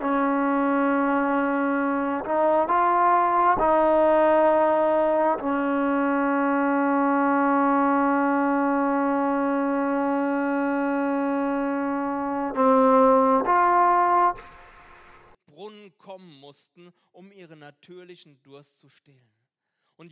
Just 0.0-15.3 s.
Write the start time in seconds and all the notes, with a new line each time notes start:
0.00 C#4
2.24 D#4
2.67 F4
3.59 D#4
5.39 C#4
12.55 C4
13.45 F4